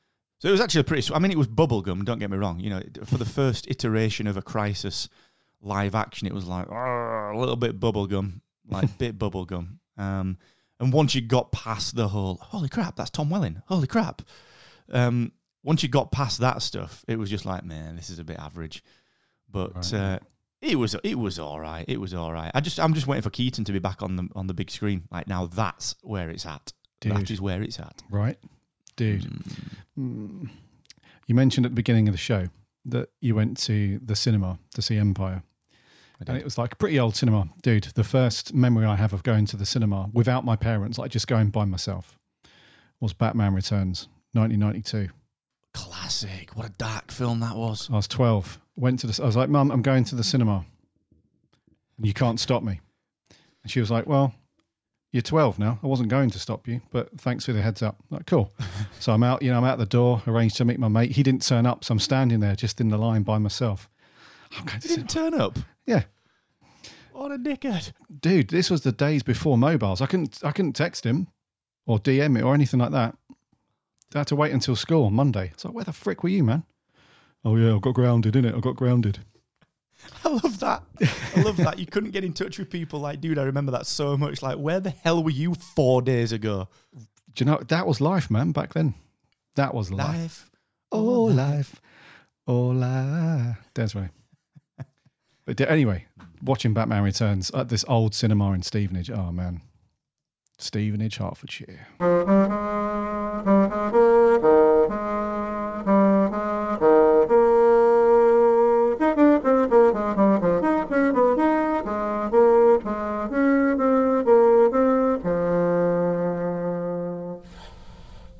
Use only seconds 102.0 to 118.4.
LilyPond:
\new Staff \with { instrumentName = "bassoon" } { \time 4/4 \tempo 4 = 125 f8 g8 gis2 g8 gis8 | ais4 dis4 gis2 | g4 gis4 dis4 ais4~ | ais2~ ais8 dis'8 d'8 c'8 |
ais8 gis8 g8 f8 dis'8 cis'8 b8 dis'8~ | dis'8 gis4 ais4 gis4 cis'8~ | cis'8 c'4 ais4 c'4 f8~ | f1 | }